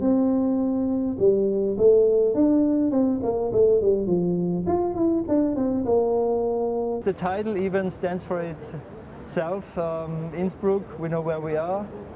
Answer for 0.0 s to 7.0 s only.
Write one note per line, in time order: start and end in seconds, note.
0.00 1.17 C4
1.18 1.77 G3
1.77 2.34 A3
2.34 2.91 D4
2.91 3.20 C4
3.22 3.51 A#3
3.52 3.81 A3
3.81 4.06 G3
4.06 4.64 F3
4.66 4.94 F4
4.94 5.23 E4
5.28 5.55 D4
5.55 5.84 C4
5.85 7.01 A#3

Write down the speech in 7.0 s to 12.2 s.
The title even stands for itself. Um, Innsbruck, we know where we are.